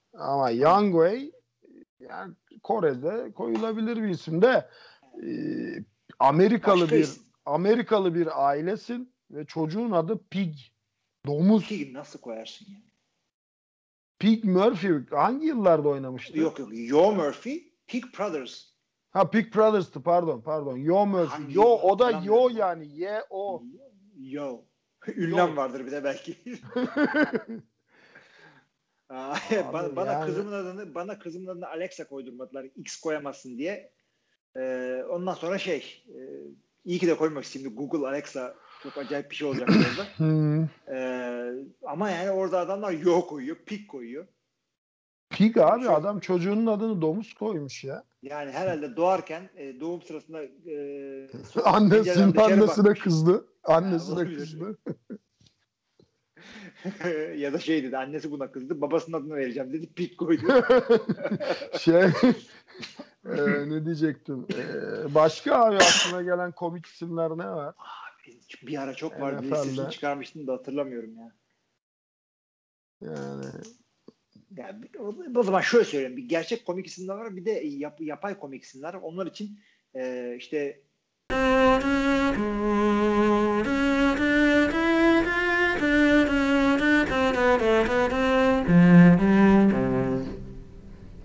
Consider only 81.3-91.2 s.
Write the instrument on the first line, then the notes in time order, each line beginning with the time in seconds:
cello
81.30 C4
81.81 C#4
82.35 G#3
83.64 C#4
84.17 D4
84.71 E4
85.24 F4
85.80 D4
86.27 C#4
86.79 D4
87.09 C4
87.34 B3
87.59 A3
87.87 B3
88.10 C4
88.67 F3
89.18 G3
89.72 C3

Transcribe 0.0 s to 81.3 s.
Ama Yang Wei yani Kore'de koyulabilir bir isim de e, Amerikalı Başka bir isim. Amerikalı bir ailesin ve çocuğun adı Pig. Domuz. Pig nasıl koyarsın ya? Pig Murphy hangi yıllarda oynamıştı? Yok yok. Yo Murphy, Pig Brothers. Ha Pig Brothers'tı pardon pardon. Yo Murphy. Hangi Yo o da. Yo yani. Y o. Yo. Ünlem vardır bir de belki. Aa, bana, bana yani- kızımın adını bana kızımın adını Alexa koydurmadılar. X koyamazsın diye. Ee, ondan sonra şey e, iyi ki de koymak şimdi Google Alexa çok acayip bir şey olacak orada. Ee, ama yani orada adamlar yo koyuyor, pig koyuyor. Pig abi Çok- adam çocuğunun adını domuz koymuş ya. Yani herhalde doğarken e, doğum sırasında e, Annesinin annesine bakmış. kızdı. Annesine olabilir. kızdı. ya da şey dedi annesi buna kızdı babasının adını vereceğim dedi pig koydu. şey e, ne diyecektim? E, başka abi aklına gelen komik isimler ne var? Bir ara çok vardı NFL'de. listesini çıkarmıştım da hatırlamıyorum ya. Yani Yani o zaman şöyle söyleyeyim. Bir gerçek komik isimler var. Bir de yap, yapay komik isimler var. Onlar için e, işte